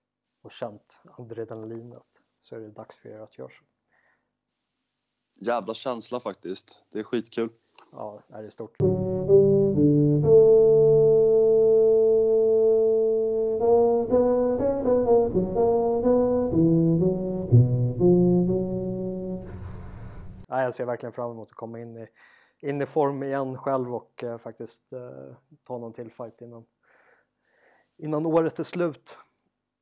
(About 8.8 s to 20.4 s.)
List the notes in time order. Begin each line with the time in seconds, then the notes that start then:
8.80 F#3
9.27 G3
9.74 D3
10.23 A3
13.60 A#3
14.10 B3
14.59 C#4
14.84 B3
15.05 A#3
15.33 F#3
15.55 A#3
16.03 B3
16.52 E3
16.99 F#3
17.51 B2
17.99 F3
18.46 F#3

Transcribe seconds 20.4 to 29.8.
Jag ser verkligen fram emot att komma in i, in i form igen själv och eh, faktiskt eh, ta någon till fight innan, innan året är slut.